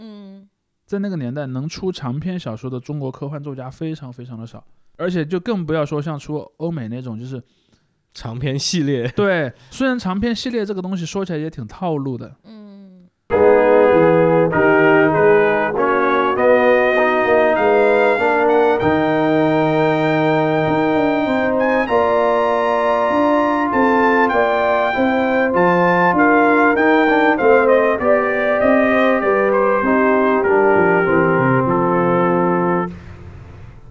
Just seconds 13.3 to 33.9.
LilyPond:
<<
  \new Staff \with { instrumentName = "trumpet" } { \time 4/4 \tempo 4 = 98 gis'2 ais'4 b'4 | cis''4 dis''2 f''4~ | f''8 fis''8 g''2.~ | g''4. gis''8 ais''2~ |
ais''4 a''4 g''2 | a''4 f''4 g''4 f''8 dis''8 | d''4 dis''4 d''8 c''4. | ais'2 a'2 | }
  \new Staff \with { instrumentName = "horn" } { \time 4/4 dis'4 gis'4 g'4 gis'4 | fis'2. b'4 | ais'1~ | ais'4 c''4 d''2~ |
d''4 a'4 d''4 c''4~ | c''4 ais'2 c''4 | d''4. c''8 b'4 g'4~ | g'2 f'2 | }
  \new Staff \with { instrumentName = "trombone" } { \time 4/4 b2 dis'2 | cis'4 b4 dis'2 | d'4 dis'2.~ | dis'2 f'2~ |
f'2. e'4 | f'2 dis'8 d'8 c'4 | g'2. dis'4 | d'4 c'2. | }
  \new Staff \with { instrumentName = "tuba" } { \time 4/4 gis4 e4 dis4 gis4 | ais4 b4. ais8 gis4 | ais4 dis2. | dis'8 d'8 c'4 ais2 |
d'4 c'4 ais4 c'4 | f4 d'4 dis'4 a4 | b4 c'4 g4 c'4 | g8 f8 e8 c8 f2 | }
>>